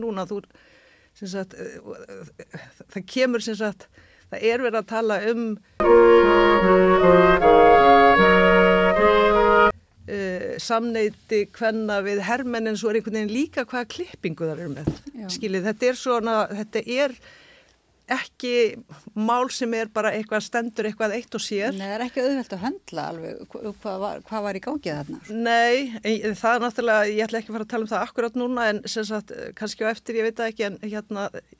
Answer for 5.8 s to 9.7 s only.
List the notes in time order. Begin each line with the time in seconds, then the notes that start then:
5.80 A#3 F4 A#4 C#5
6.22 G#3
6.60 F#3 F#4
6.98 F3 C5 D#5
7.39 D#3 G#4 C#5 F5
7.78 C#3
8.15 F#3 A#4 D#5
8.94 G#3 G#4 C5
9.34 A#4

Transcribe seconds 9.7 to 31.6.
uh, samneiti hvenna við hermenn en svo er einhvern veginn líka hvaða klippingu það eru með Já. skiljið þetta er svona þetta er ekki mál sem er bara eitthvað stendur eitthvað eitt og sér. Nei, það er ekki auðvelt að höndla alveg hvað var, hvað var í gángið þarna. Nei, það er náttúrulega, ég ætla ekki að fara að tala um það akkurát núna en sem sagt, kannski á eftir, ég veit það ekki en hérna,